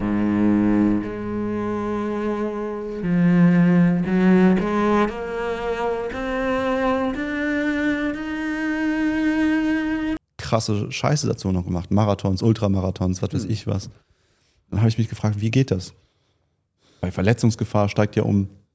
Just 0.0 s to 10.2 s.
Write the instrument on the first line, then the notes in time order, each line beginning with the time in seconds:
cello
0.00 G#2
1.03 G#3
3.02 F3
4.05 F#3
4.59 G#3
5.08 A#3
6.12 C4
7.14 D4
8.14 D#4